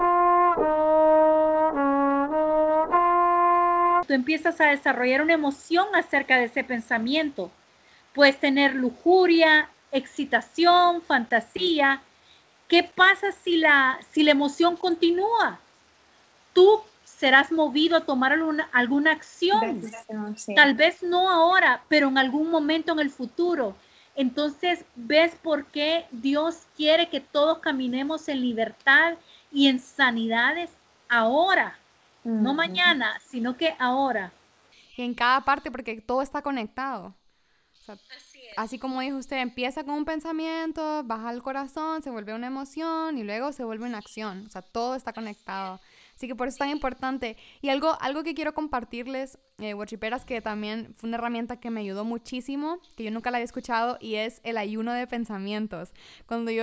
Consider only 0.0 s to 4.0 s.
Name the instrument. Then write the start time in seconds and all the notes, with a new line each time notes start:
trombone
0.00 F4
0.59 D#4
1.73 C#4
2.29 D#4
2.91 F4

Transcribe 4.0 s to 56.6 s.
tú empiezas a desarrollar una emoción acerca de ese pensamiento. Puedes tener lujuria, excitación, fantasía. ¿Qué pasa si la, si la emoción continúa? Tú serás movido a tomar alguna, alguna acción. Tal vez no ahora, pero en algún momento en el futuro. Entonces, ¿ves por qué Dios quiere que todos caminemos en libertad y en sanidades ahora? No mañana, sino que ahora. Y en cada parte, porque todo está conectado. Así, así como dijo usted, empieza con un pensamiento, baja al corazón, se vuelve una emoción y luego se vuelve una acción. O sea, todo está conectado. Así que por eso es tan importante. Y algo, algo que quiero compartirles, eh, que también fue una herramienta que me ayudó muchísimo, que yo nunca la había escuchado, y es el ayuno de pensamientos. Cuando yo